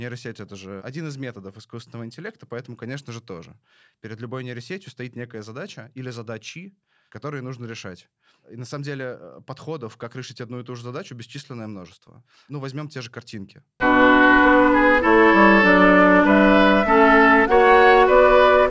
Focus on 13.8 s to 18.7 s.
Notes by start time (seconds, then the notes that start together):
13.80 B2 D4 F#4 B4
14.42 B3
14.73 G#4
15.00 A3 E4 A4 C#5
15.33 G3
15.62 F#3 D4 D5
16.24 G3 B4 E5
16.84 A3 C#4 A4
17.46 A#3 F#4 C#5 F#5
18.06 B3 B4 D5